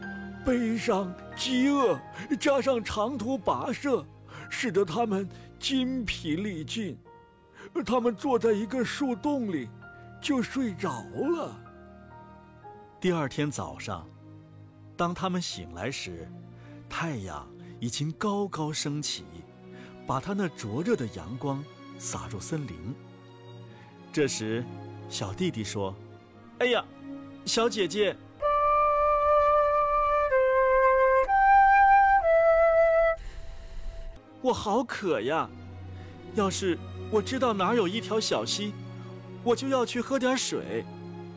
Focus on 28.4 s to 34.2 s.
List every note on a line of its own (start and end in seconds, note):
28.40 30.30 D5
30.30 31.25 C5
31.26 32.21 G5
32.21 33.16 E5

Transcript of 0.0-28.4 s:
悲伤、饥饿加上长途跋涉，使得他们筋疲力尽。他们坐在一个树洞里，就睡着了。第二天早上，当他们醒来时，太阳。已经高高升起，把他那灼热的阳光洒入森林。这时，小弟弟说：“哎呀，小姐姐，